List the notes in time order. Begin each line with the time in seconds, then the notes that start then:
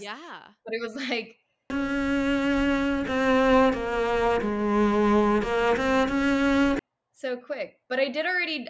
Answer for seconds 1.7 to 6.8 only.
1.70 C#4
3.07 C4
3.73 A#3
4.41 G#3
5.42 A#3
5.76 C4
6.08 C#4